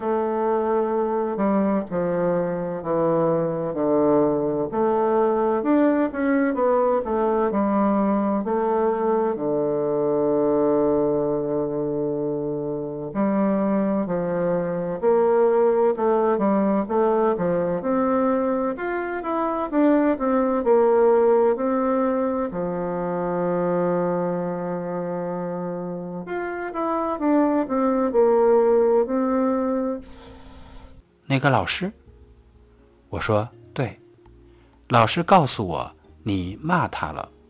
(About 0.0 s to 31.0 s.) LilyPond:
\new Staff \with { instrumentName = "bassoon" } { \time 4/4 \tempo 4 = 64 a4. g8 f4 e4 | d4 a4 d'8 cis'8 b8 a8 | g4 a4 d2~ | d2 g4 f4 |
ais4 a8 g8 a8 f8 c'4 | f'8 e'8 d'8 c'8 ais4 c'4 | f1 | f'8 e'8 d'8 c'8 ais4 c'4 | }